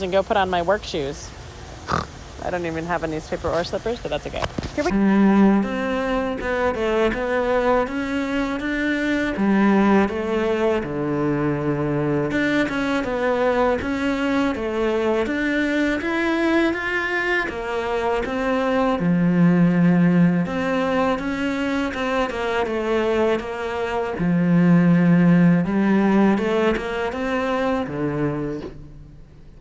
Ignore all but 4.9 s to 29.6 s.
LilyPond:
\new Staff \with { instrumentName = "cello" } { \time 4/4 \tempo 4 = 81 g4 c'4 b8 a8 b4 | cis'4 d'4 g4 a4 | d2 d'8 cis'8 b4 | cis'4 a4 d'4 e'4 |
f'4 ais4 c'4 f4~ | f4 c'4 cis'4 c'8 ais8 | a4 ais4 f2 | g4 a8 ais8 c'4 d4 | }